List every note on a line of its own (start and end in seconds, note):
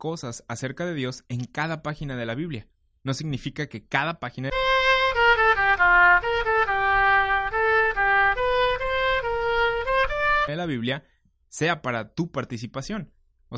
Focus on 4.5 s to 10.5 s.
4.51 5.14 C5
5.14 5.36 A#4
5.36 5.55 A4
5.55 5.77 G4
5.77 6.20 F4
6.22 6.43 A#4
6.44 6.66 A4
6.66 7.51 G4
7.51 7.94 A4
7.95 8.36 G4
8.36 8.78 B4
8.79 9.22 C5
9.23 9.85 A#4
9.85 10.07 C5
10.08 10.48 D5